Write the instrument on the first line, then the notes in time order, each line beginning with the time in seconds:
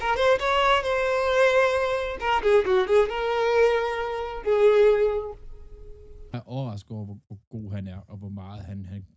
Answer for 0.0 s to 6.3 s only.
violin
0.00 A#4
0.16 C5
0.39 C#5
0.83 C5
2.19 A#4
2.42 G#4
2.65 F#4
2.87 G#4
3.09 A#4
4.43 G#4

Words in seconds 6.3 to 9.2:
er overrasket over, hvor, hvor god han er, og hvor meget han, han